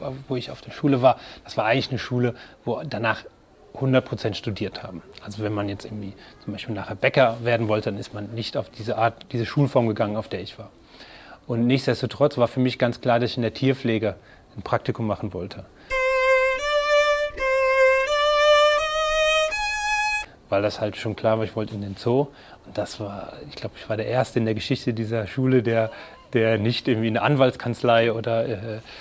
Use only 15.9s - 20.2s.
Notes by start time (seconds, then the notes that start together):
15.90 C5
16.58 D5
17.38 C5
18.06 D5
18.78 D#5
19.51 G#5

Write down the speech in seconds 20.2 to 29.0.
Weil das halt schon klar war, ich wollte in den Zoo. Und das war, ich glaube, ich war der Erste in der Geschichte dieser Schule, der, der nicht irgendwie in eine Anwaltskanzlei oder äh,